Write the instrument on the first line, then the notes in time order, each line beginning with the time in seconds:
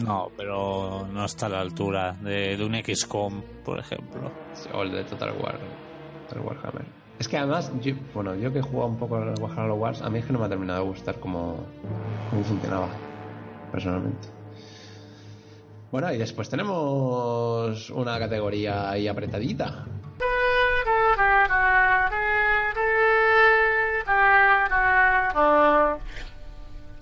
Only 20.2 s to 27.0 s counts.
oboe
20.20 B4
20.85 A4
21.16 G4
21.48 F#4
22.10 G#4
22.75 A4
24.06 G4
24.69 F#4
25.33 D4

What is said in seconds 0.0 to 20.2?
No, pero no está a la altura de, de un XCOM, por ejemplo. O el de Total War. Total Warhammer. Es que además, yo- bueno, yo que he jugado un poco al Halo Wars, a mí es que no me ha terminado de gustar cómo, cómo funcionaba. Personalmente. Bueno, y después tenemos una categoría ahí apretadita,